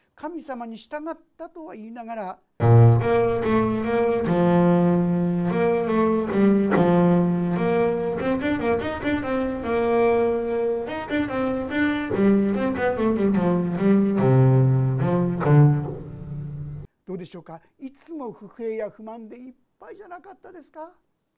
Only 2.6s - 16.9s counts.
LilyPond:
\new Staff \with { instrumentName = "double bass" } { \time 4/4 \tempo 4 = 145 ais,4 ais4 a4 ais4 | f2. ais4 | a4 g4 f2 | ais4. c'8 d'8 ais8 dis'8 d'8 |
c'4 ais2. | dis'8 d'8 c'4 d'4 g4 | c'8 b8 a8 g8 f4 g4 | c2 f4 d4 | }